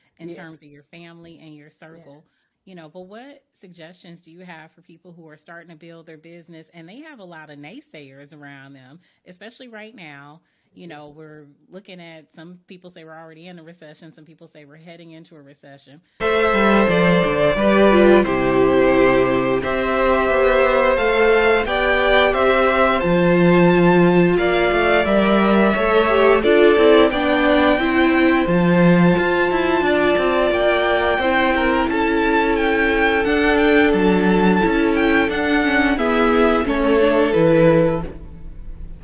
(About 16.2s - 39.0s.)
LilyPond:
<<
  \new Staff \with { instrumentName = "violin" } { \time 4/4 \tempo 4 = 88 e''4 d''2 c''4~ | c''4 e''2 f''4 | g''4 e''4 a''2 | f''4 e''2 d''4 |
g''2 a''2~ | a''4 g''2 a''4 | g''4 fis''8 g''8 a''4. g''8 | fis''4 e''4 cis''4 b'4 | }
  \new Staff \with { instrumentName = "violin" } { \time 4/4 c''2 b'4 g'4~ | g'4 c''2. | d''4 c''2. | d''2 cis''4 a'4 |
d''4 c''2. | d''2 c''8 ais'8 a'4~ | a'1~ | a'4 gis'4 a'2 | }
  \new Staff \with { instrumentName = "viola" } { \time 4/4 a'2 g'8 f'8 e'4~ | e'4 g'2 a'4 | g'2 f'2~ | f'4 ais'4 a'8 g'8 f'8 e'8 |
d'4 e'4 f'2~ | f'2 e'2~ | e'4 d'2 e'4 | d'8 cis'8 b4 cis'8 d'8 e'4 | }
  \new Staff \with { instrumentName = "cello" } { \time 4/4 a8 g8 f8 d8 g4 c4~ | c4 c'4 b4 a4 | b4 c'4 f2 | ais8 a8 g4 a4 d'8 c'8 |
b4 c'4 f4 f'8 e'8 | d'8 c'8 ais4 c'4 cis'4~ | cis'4 d'4 fis4 cis'4 | d'4 e'4 a4 e4 | }
>>